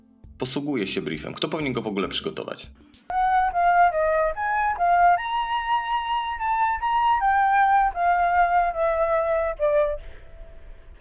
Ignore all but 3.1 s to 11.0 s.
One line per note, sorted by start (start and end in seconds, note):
3.10 3.51 F#5
3.52 3.91 F5
3.91 4.32 D#5
4.35 4.76 G#5
4.77 5.16 F5
5.16 6.38 A#5
6.38 6.79 A5
6.80 7.20 A#5
7.20 7.92 G5
7.94 8.73 F5
8.73 9.55 E5
9.58 9.99 D5